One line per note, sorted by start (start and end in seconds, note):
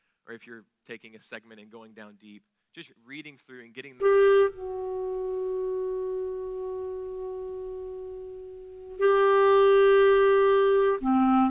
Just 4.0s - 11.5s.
4.00 4.50 G4
4.50 8.99 F#4
8.99 10.99 G4
11.00 11.50 C4